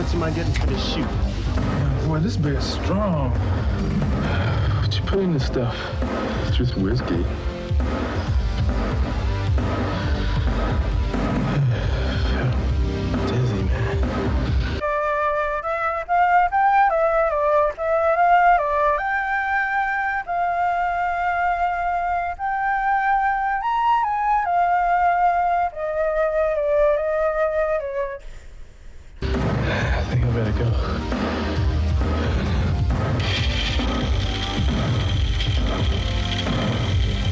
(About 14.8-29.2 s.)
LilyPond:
\new Staff \with { instrumentName = "flute" } { \time 4/4 \tempo 4 = 143 d''2 e''4 f''4 | g''4 e''4 d''4 e''4 | f''4 d''4 g''2~ | g''4 f''2.~ |
f''2 g''2~ | g''4 ais''4 gis''4 f''4~ | f''2 dis''2 | d''4 dis''2 cis''4 | }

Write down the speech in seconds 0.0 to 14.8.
much am I getting for this shoot? Boy, this beer's strong. What you put in this stuff? It's just whiskey. Dizzy, man.